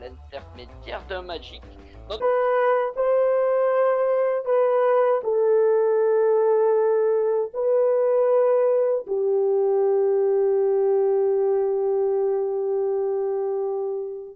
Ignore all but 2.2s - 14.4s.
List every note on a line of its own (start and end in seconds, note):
2.20 2.93 B4
2.96 4.45 C5
4.45 5.21 B4
5.23 7.51 A4
7.53 9.05 B4
9.06 14.36 G4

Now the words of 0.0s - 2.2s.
l'intermédiaire d'un Magic, dont